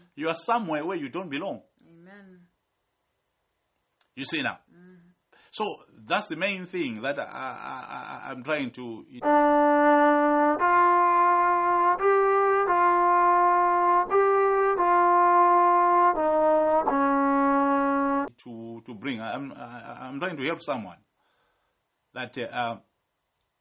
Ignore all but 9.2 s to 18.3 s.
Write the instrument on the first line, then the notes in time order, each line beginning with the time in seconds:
trombone
9.23 D4
10.59 F4
11.99 G4
12.67 F4
14.10 G4
14.77 F4
16.15 D#4
16.89 C#4